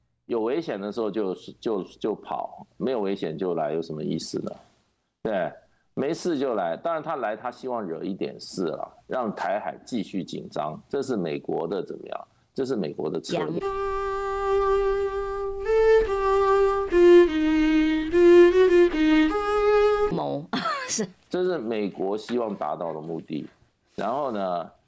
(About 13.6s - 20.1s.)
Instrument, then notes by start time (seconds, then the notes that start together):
viola
13.61 G4
15.65 A4
16.07 G4
16.91 F4
17.27 D#4
18.12 F4
18.52 F#4
18.68 F4
18.93 D#4
19.29 G#4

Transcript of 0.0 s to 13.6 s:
有危险的时候就就就跑，没有危险就来，有什么意思呢？对，没事就来。当然他来，他希望惹一点事了，让台海继续紧张。这是美国的怎么样？这是美国的策略。